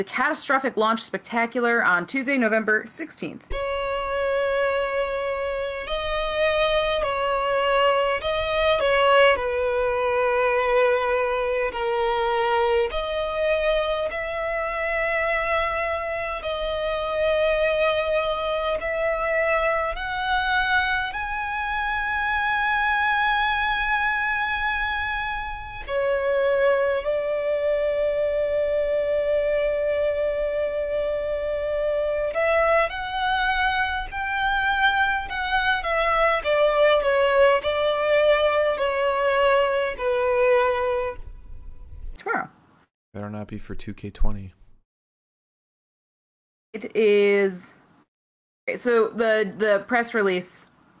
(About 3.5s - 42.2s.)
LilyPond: \new Staff \with { instrumentName = "violin" } { \time 4/4 \tempo 4 = 51 cis''2 dis''4 cis''4 | dis''8 cis''8 b'2 ais'4 | dis''4 e''2 dis''4~ | dis''4 e''4 fis''4 gis''4~ |
gis''2. cis''4 | d''1~ | d''8 e''8 fis''4 g''4 fis''8 e''8 | d''8 cis''8 d''4 cis''4 b'4 | }